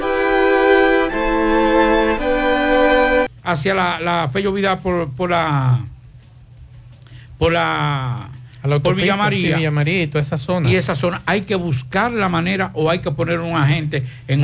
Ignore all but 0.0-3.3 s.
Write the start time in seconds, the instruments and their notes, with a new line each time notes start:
0.00 cello E4, viola G4, violin B4 G5
1.09 cello A3, viola E4, violin C5 A5
2.17 cello B3, viola D4, violin B4 G5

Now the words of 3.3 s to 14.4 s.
hacia la, la por, por la por la por Villa María. sí, Villa María y toda esa zona. Y esa zona hay que buscar la manera o hay que poner un agente en